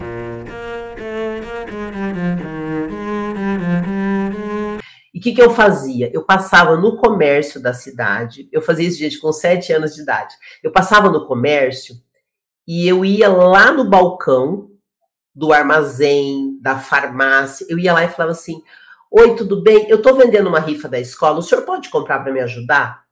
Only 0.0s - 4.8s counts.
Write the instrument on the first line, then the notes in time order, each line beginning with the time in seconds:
cello
0.00 A#2
0.49 A#3
0.98 A3
1.42 A#3
1.69 G#3
1.93 G3
2.14 F3
2.42 D#3
2.89 G#3
3.35 G3
3.59 F3
3.85 G3
4.31 G#3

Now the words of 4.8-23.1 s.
E o que, que eu fazia? Eu passava no comércio da cidade, eu fazia isso, gente, com 7 anos de idade. Eu passava no comércio e eu ia lá no balcão do armazém, da farmácia. Eu ia lá e falava assim: Oi, tudo bem? Eu estou vendendo uma rifa da escola, o senhor pode comprar para me ajudar?